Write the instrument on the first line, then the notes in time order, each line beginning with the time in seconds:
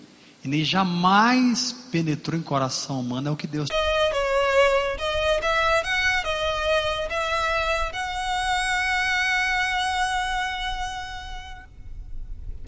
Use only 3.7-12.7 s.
violin
3.70 D#5
4.12 C#5
4.98 D#5
5.41 E5
5.83 F#5
6.23 D#5
7.09 E5
7.92 F#5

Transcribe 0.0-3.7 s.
e nem jamais penetrou em coração humano é o que Deus